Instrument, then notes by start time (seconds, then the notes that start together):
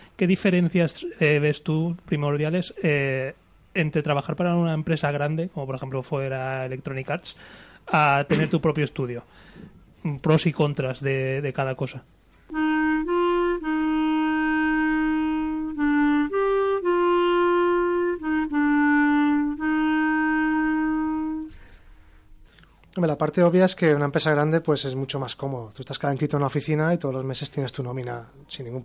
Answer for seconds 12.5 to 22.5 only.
clarinet
12.50 D#4
13.04 F4
13.60 D#4
15.74 D4
16.29 G4
16.81 F4
18.18 D#4
18.50 D4
19.56 D#4